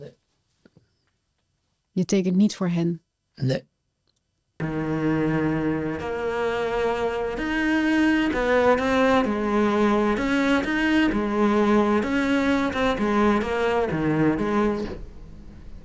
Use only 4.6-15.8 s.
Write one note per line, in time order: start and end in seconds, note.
4.60 5.99 D#3
5.99 7.37 A#3
7.37 8.30 D#4
8.33 8.78 B3
8.78 9.24 C4
9.24 10.17 G#3
10.17 10.63 C#4
10.64 11.10 D#4
11.12 12.02 G#3
12.02 12.72 C#4
12.73 12.96 C4
12.98 13.41 G#3
13.41 13.88 A#3
13.91 14.37 D#3
14.37 14.84 G#3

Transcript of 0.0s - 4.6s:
Nee. Je tekent niet voor hen. Nee.